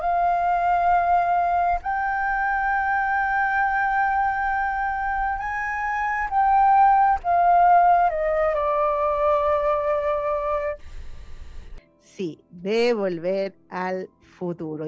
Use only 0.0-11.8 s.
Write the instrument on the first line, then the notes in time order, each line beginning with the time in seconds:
flute
0.00 F5
1.82 G5
5.38 G#5
6.29 G5
7.23 F5
8.09 D#5
8.54 D5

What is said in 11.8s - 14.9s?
sí, de volver al futuro.